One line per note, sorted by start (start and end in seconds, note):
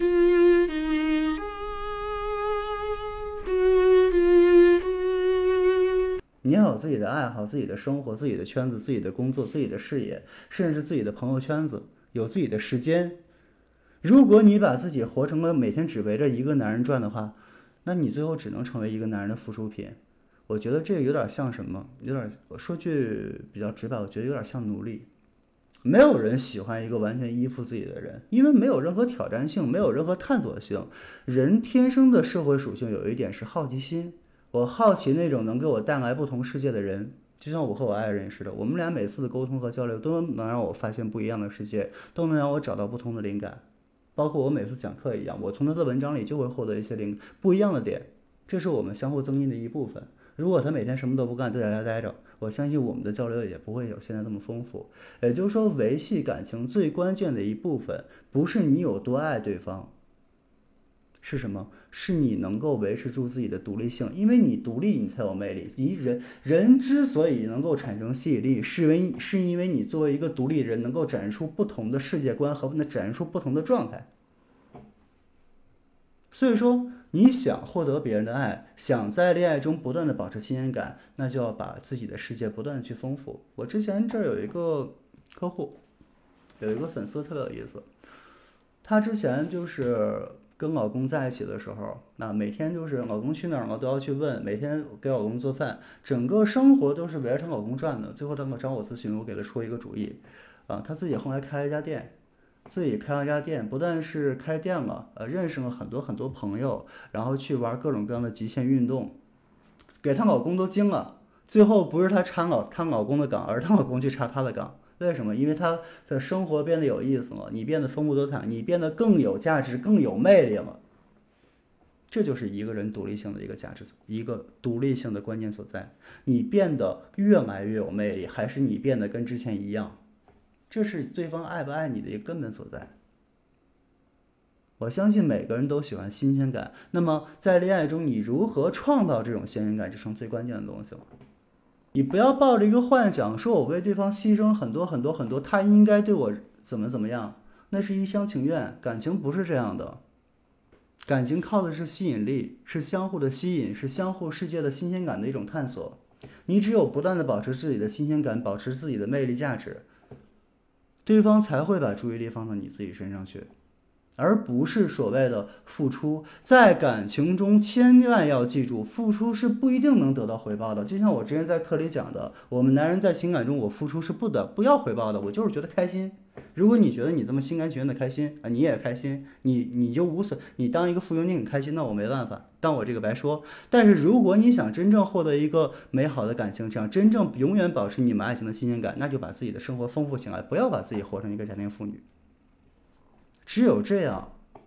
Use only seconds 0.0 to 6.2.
0.00 0.68 F4
0.68 1.37 D#4
1.37 3.44 G#4
3.46 4.11 F#4
4.11 4.80 F4
4.81 6.19 F#4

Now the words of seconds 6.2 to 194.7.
你要有自己的爱好、自己的生活、自己的圈子、自己的工作、自己的事业，甚至自己的朋友圈子，有自己的时间。如果你把自己活成了每天只围着一个男人转的话，那你最后只能成为一个男人的附属品。我觉得这个有点像什么？有点我说句比较直白，我觉得有点像奴隶。没有人喜欢一个完全依附自己的人，因为没有任何挑战性，没有任何探索性。人天生的社会属性有一点是好奇心。我好奇那种能给我带来不同世界的人，就像我和我爱人似的。我们俩每次的沟通和交流都能让我发现不一样的世界，都能让我找到不同的灵感。包括我每次讲课一样，我从他的文章里就会获得一些灵不一样的点。这是我们相互增益的一部分。如果他每天什么都不干就，在家待着，我相信我们的交流也不会有现在那么丰富。也就是说，维系感情最关键的一部分，不是你有多爱对方。是什么？是你能够维持住自己的独立性，因为你独立，你才有魅力。你人人之所以能够产生吸引力，是因为是因为你作为一个独立人，能够展示出不同的世界观和那展示出不同的状态。所以说，你想获得别人的爱，想在恋爱中不断的保持新鲜感，那就要把自己的世界不断的去丰富。我之前这儿有一个客户，有一个粉丝特别有意思，她之前就是跟老公在一起的时候，那每天就是老公去哪儿了都要去问，每天给老公做饭，整个生活都是围着她老公转的。最后他们找我咨询，我给她出一个主意，啊，她自己后来开了一家店。自己开了家店，不但是开店了，呃，认识了很多很多朋友，然后去玩各种各样的极限运动，给她老公都惊了。最后不是她插老她老公的岗，而她老公去插她的岗。为什么？因为她的生活变得有意思了，你变得丰富多彩，你变得更有价值、更有魅力了。这就是一个人独立性的一个价值，一个独立性的关键所在。你变得越来越有魅力，还是你变得跟之前一样？这是对方爱不爱你的一个根本所在。我相信每个人都喜欢新鲜感。那么在恋爱中，你如何创造这种新鲜感，就成最关键的东西了。你不要抱着一个幻想，说我为对方牺牲很多很多很多，他应该对我怎么怎么样，那是一厢情愿。感情不是这样的，感情靠的是吸引力，是相互的吸引，是相互世界的新鲜感的一种探索。你只有不断的保持自己的新鲜感，保持自己的魅力价值。对方才会把注意力放到你自己身上去，而不是所谓的付出。在感情中，千万要记住，付出是不一定能得到回报的。就像我之前在课里讲的，我们男人在情感中，我付出是不得不要回报的，我就是觉得开心。如果你觉得你这么心甘情愿的开心啊，你也开心，你你就无损，你当一个附庸，你很开心，那我没办法，当我这个白说。但是如果你想真正获得一个美好的感情，想真正永远保持你们爱情的新鲜感，那就把自己的生活丰富起来，不要把自己活成一个家庭妇女。只有这样，